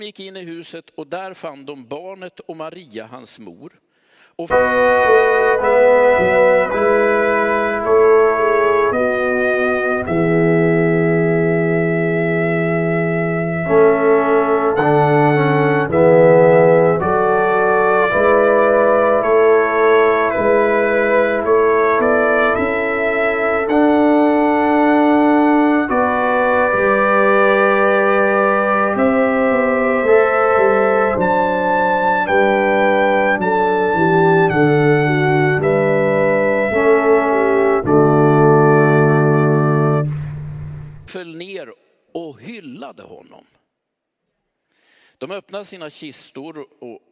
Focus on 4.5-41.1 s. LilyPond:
<<
  \new Staff \with { instrumentName = "trumpet" } { \time 4/4 \tempo 4 = 54 dis''4 e''4 b'4 cis''4 | dis''4 e''2.~ | e''4~ e''16 fis''4 e''4 d''8.~ | d''4~ d''16 cis''4 b'4 cis''8 d''16~ |
d''16 e''4 fis''2 d''8.~ | d''2 e''2 | a''4 g''4 a''4 fis''4 | e''2 d''2 | }
  \new Staff \with { instrumentName = "horn" } { \time 4/4 b'2. a'8 gis'8 | fis'4 gis'2.~ | gis'16 a'2 gis'4 a'8.~ | a'16 b'4 a'4 b'4 a'8.~ |
a'2.~ a'16 b'8.~ | b'2 c''2~ | c''4 b'4 a'8 g'8 a'8 fis'8 | b'4 a'8 g'8 fis'2 | }
  \new Staff \with { instrumentName = "trombone" } { \time 4/4 fis'4 b4 e'2 | b1~ | b16 cis'4 d'8 cis'8 b4 fis'8.~ | fis'16 e'2.~ e'8.~ |
e'4~ e'16 d'2 fis'8. | g'2. a'4 | d'1~ | d'4 cis'4 a2 | }
  \new Staff \with { instrumentName = "tuba" } { \time 4/4 b8 a8 gis8 fis8 gis4 a4 | b4 e2.~ | e16 a4 d4 e4 fis8.~ | fis16 gis4 a4 gis4 a8 b16~ |
b16 cis'4 d'2 b8. | g2 c'8 b8 a8 g8 | fis4 g4 fis8 e8 d4 | g4 a4 d2 | }
>>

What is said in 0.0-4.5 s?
gick in i huset och där fann de barnet och Maria, hans mor, och